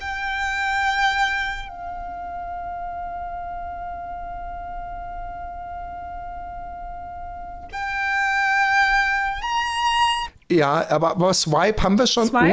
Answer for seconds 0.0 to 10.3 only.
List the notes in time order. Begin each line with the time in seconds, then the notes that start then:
0.00 G5
1.68 F5
7.72 G5
9.41 A#5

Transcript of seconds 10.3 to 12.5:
Ja, aber, aber Swipe haben wir schon. Swipe?